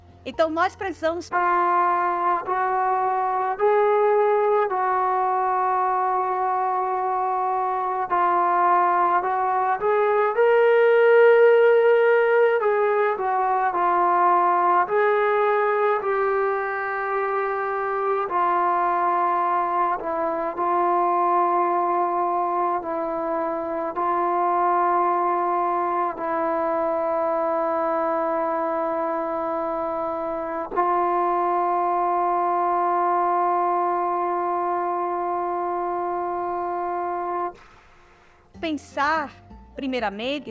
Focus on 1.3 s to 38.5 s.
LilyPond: \new Staff \with { instrumentName = "trombone" } { \time 4/4 \tempo 4 = 53 f'4 fis'4 gis'4 fis'4~ | fis'2 f'4 fis'8 gis'8 | ais'2 gis'8 fis'8 f'4 | gis'4 g'2 f'4~ |
f'8 e'8 f'2 e'4 | f'2 e'2~ | e'2 f'2~ | f'1 | }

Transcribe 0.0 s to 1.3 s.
Então nós precisamos